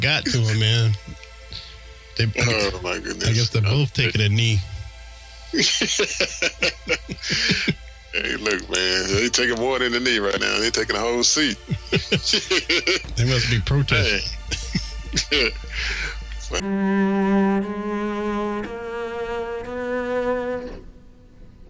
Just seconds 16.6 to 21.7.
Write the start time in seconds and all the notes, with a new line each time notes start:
16.60 G3
17.62 G#3
18.65 A#3
19.65 B3